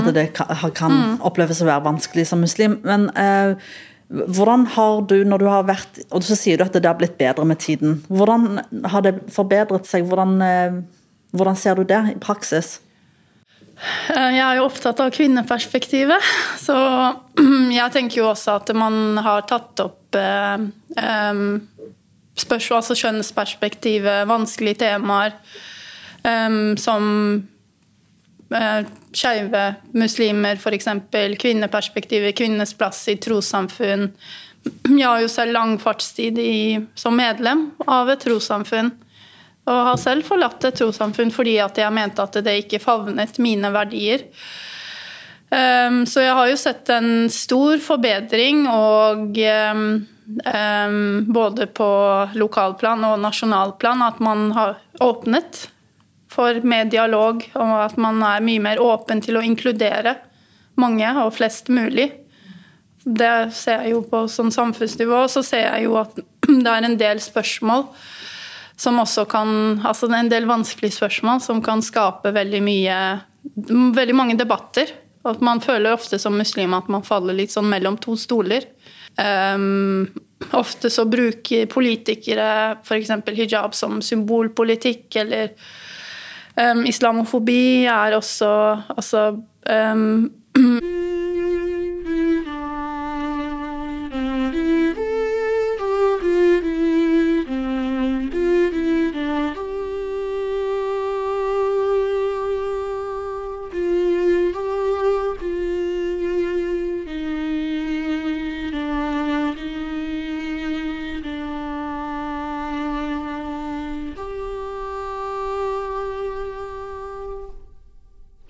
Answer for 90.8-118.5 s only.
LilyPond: \new Staff \with { instrumentName = "viola" } { \time 4/4 \tempo 4 = 72 f'4. e'8 d'2 | c'8 e'8 a'4 g'8 f'8 e'4 | c'4 f'8 e'8 d'8 g'4.~ | g'2.~ g'8 f'8~ |
f'8 g'4 f'2 dis'8~ | dis'4. d'4 dis'4.~ | dis'8 d'2.~ d'8 | g'1 | }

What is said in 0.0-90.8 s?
at det kan, kan mm. oppleves å være vanskelig som muslim. Men eh, Hvordan har du, når du har vært Og så sier du at det har blitt bedre med tiden. Hvordan har det forbedret seg? Hvordan, eh, hvordan ser du det i praksis? Eh, jeg er jo opptatt av kvinneperspektivet, så jeg tenker jo også at man har tatt opp eh, spørsmål, altså kjønnsperspektivet, vanskelige temaer, som eh, skeive muslimer, f.eks. Kvinneperspektivet, kvinnenes plass i trossamfunn. Jeg har jo selv lang fartstid som medlem av et trossamfunn. Og har selv forlatt et trossamfunn fordi at jeg mente at det ikke favnet mine verdier. Um, så jeg har jo sett en stor forbedring, og um, um, både på lokalplan og nasjonalplan, at man har åpnet for mer dialog, og at man er mye mer åpen til å inkludere mange og flest mulig. Det ser jeg jo på sånn samfunnsnivå. Så ser jeg jo at det er en del spørsmål som også kan Altså det er en del vanskelige spørsmål som kan skape veldig mye Veldig mange debatter. At man føler ofte som muslim at man faller litt sånn mellom to stoler. Um, ofte så bruker politikere f.eks. hijab som symbolpolitikk, eller um, islamofobi er også Altså um,